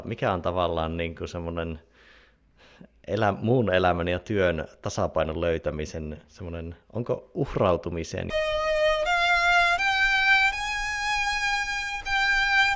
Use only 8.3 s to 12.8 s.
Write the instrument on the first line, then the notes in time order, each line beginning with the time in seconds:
violin
8.30 D#5
9.05 F5
9.78 G5
10.52 G#5
12.05 G5